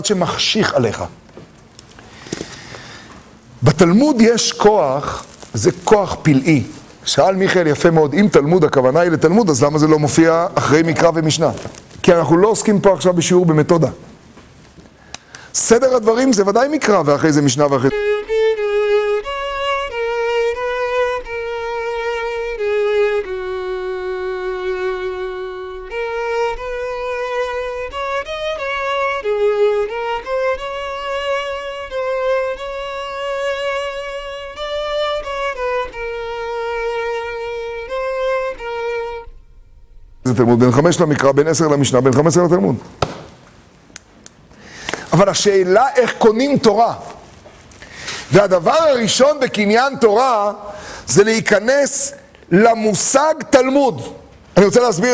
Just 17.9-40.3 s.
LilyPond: \new Staff \with { instrumentName = "violin" } { \time 4/4 \tempo 4 = 90 gis'8 a'8 gis'4 cis''4 ais'4 | b'4 ais'2 gis'4 | fis'1 | ais'4 b'2 cis''8 dis''8 |
cis''4 gis'4 ais'8 c''8 cis''4~ | cis''4 c''4 cis''2~ | cis''4 d''4 cis''8 b'8 ais'4~ | ais'2 c''4 ais'4 | }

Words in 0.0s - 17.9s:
שמחשיך עליך. בתלמוד יש כוח, זה כוח פלאי. שאל מיכאל יפה מאוד, אם תלמוד הכוונה היא לתלמוד, אז למה זה לא מופיע אחרי מקרא ומשנה? כי אנחנו לא עוסקים פה עכשיו בשיעור במתודה. סדר הדברים זה ודאי מקרא, ואחרי זה משנה ואחרי